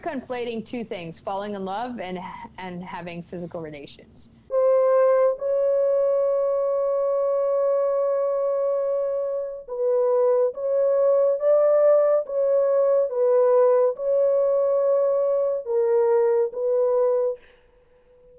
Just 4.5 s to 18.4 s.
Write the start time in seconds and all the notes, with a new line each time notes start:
4.50 C5
5.38 C#5
9.67 B4
10.54 C#5
11.39 D5
12.26 C#5
13.09 B4
13.96 C#5
15.65 A#4
16.52 B4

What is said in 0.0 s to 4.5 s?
conflating two things: falling in love and and having physical relations,